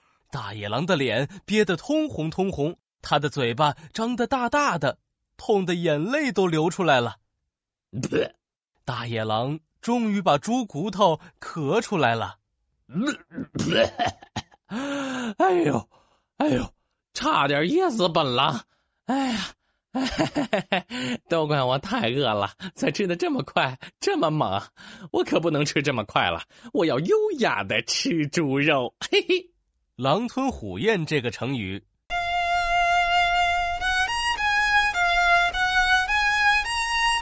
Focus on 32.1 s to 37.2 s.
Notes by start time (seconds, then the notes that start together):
32.10 F5
33.80 F#5
34.07 A#5
34.37 G#5
34.93 F5
35.53 F#5
36.07 G#5
36.64 A#5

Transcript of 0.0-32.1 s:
大野狼的脸憋得通红通红，他的嘴巴张得大大的，痛得眼泪都流出来了。大野狼终于把猪骨头咳出来了。哎呦，哎呦，差点噎死本狼！哎呀，都怪我太饿了，才吃的这么快，这么猛。我可不能吃这么快了，我要优雅的吃猪肉。嘿嘿，狼吞虎咽这个成语，